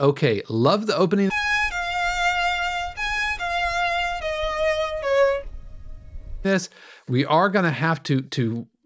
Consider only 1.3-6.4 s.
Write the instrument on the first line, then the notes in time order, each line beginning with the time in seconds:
violin
1.30 G#5
1.70 F5
2.96 G#5
3.38 F5
4.21 D#5
5.01 C#5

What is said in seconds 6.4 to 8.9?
This we are going to have to to